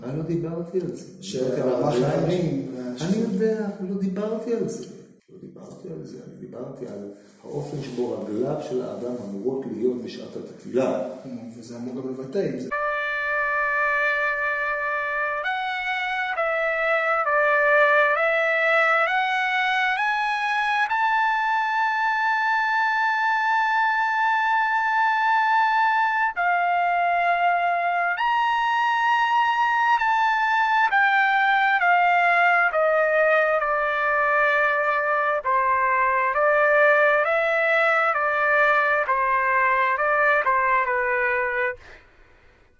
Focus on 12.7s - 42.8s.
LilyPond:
\new Staff \with { instrumentName = "trumpet" } { \time 4/4 \tempo 4 = 66 d''2. fis''4 | e''4 d''4 e''4 fis''4 | gis''4 a''2.~ | a''2. f''4~ |
f''4 ais''2 a''4 | g''4 f''4 dis''4 d''4~ | d''4 c''4 d''4 e''4 | d''4 c''4 d''8 c''8 b'4 | }